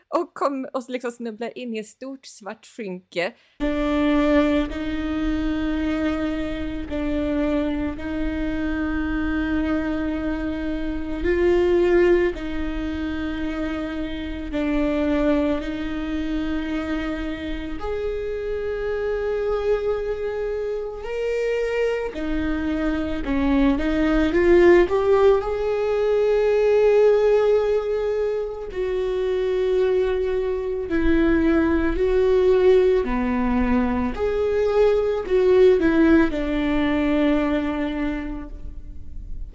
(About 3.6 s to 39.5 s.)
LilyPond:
\new Staff \with { instrumentName = "viola" } { \time 4/4 \tempo 4 = 55 d'4 dis'2 d'4 | dis'2. f'4 | dis'2 d'4 dis'4~ | dis'4 gis'2. |
ais'4 dis'4 cis'8 dis'8 f'8 g'8 | gis'2. fis'4~ | fis'4 e'4 fis'4 b4 | gis'4 fis'8 e'8 d'2 | }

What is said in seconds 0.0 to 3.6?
och, kom, och liksom snubblar in i ett stort svart skynke